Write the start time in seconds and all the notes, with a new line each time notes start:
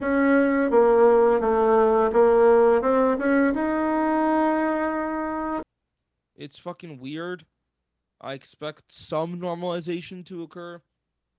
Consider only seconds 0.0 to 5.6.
0.00 C#4
0.71 A#3
1.40 A3
2.12 A#3
2.81 C4
3.18 C#4
3.54 D#4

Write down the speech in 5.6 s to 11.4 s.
It's fucking weird. I expect some normalization to occur.